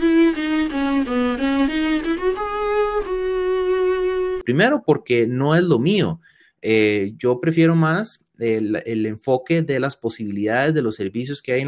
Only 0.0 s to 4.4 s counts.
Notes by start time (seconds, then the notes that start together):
0.00 E4
0.35 D#4
0.70 C#4
1.06 B3
1.38 C#4
1.67 D#4
2.04 E4
2.17 F#4
2.36 G#4
3.05 F#4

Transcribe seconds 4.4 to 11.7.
Primero porque no es lo mío. Eh, yo prefiero más el, enfoque de las posibilidades de los servicios que hay en